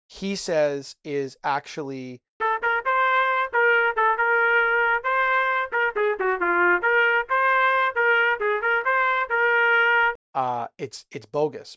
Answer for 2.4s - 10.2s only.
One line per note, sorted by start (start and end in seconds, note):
2.40 2.61 A4
2.62 2.84 A#4
2.85 3.52 C5
3.53 3.96 A#4
3.96 4.17 A4
4.17 5.03 A#4
5.03 5.70 C5
5.72 5.94 A#4
5.96 6.18 G#4
6.19 6.40 F#4
6.40 6.82 F4
6.82 7.26 A#4
7.29 7.95 C5
7.95 8.39 A#4
8.40 8.61 G#4
8.61 8.83 A#4
8.84 9.29 C5
9.29 10.15 A#4